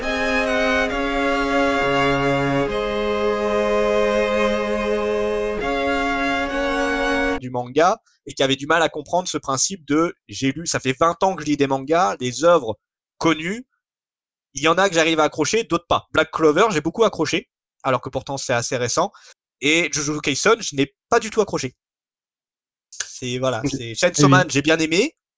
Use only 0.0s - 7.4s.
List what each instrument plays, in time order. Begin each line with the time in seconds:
0.00 cello C4, viola G#4, violin D#5 G#5
0.46 violin F#5
0.88 cello C#4, violin C#5 F5
1.81 cello C#3
2.66 cello G#3, violin C5 D#5
5.60 cello C#4, violin C#5 F5
6.48 cello A#3, viola C#4, violin F#5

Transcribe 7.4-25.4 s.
du manga et qui avaient du mal à comprendre ce principe de j'ai lu, ça fait 20 ans que je lis des mangas, des œuvres connues. Il y en a que j'arrive à accrocher, d'autres pas. Black Clover, j'ai beaucoup accroché, alors que pourtant c'est assez récent. Et Jujutsu Kaisen, je n'ai pas du tout accroché. C'est voilà, c'est Chainsaw Man, j'ai bien aimé,